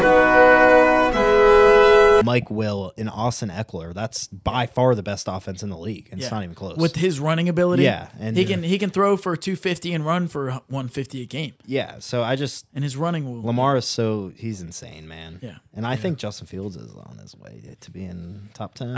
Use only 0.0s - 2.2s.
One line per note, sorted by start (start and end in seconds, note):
0.00 1.13 B3
0.00 1.12 D#4
0.00 1.12 F#4
0.00 1.11 B4
1.12 2.21 G#3
1.12 2.21 G#4
1.12 2.21 B4
1.12 2.21 E5